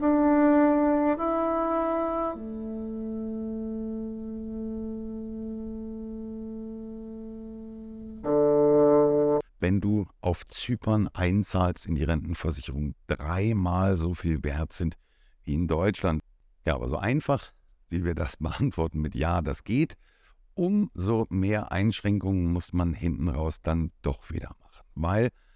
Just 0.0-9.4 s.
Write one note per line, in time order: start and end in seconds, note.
0.00 1.17 D4
1.17 2.34 E4
2.34 8.22 A3
8.22 9.40 D3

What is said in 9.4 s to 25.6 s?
wenn du auf Zypern einzahlst in die Rentenversicherung, dreimal so viel wert sind wie in Deutschland. Ja, aber so einfach, wie wir das beantworten mit Ja, das geht, umso mehr Einschränkungen muss man hinten raus dann doch wieder machen. Weil